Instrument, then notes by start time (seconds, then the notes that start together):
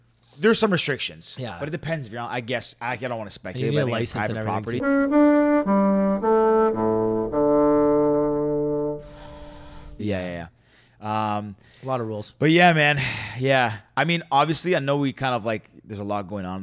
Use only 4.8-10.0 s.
bassoon
4.80 C#4
5.10 D4
5.65 G3
6.21 A3
6.72 A2
7.31 D3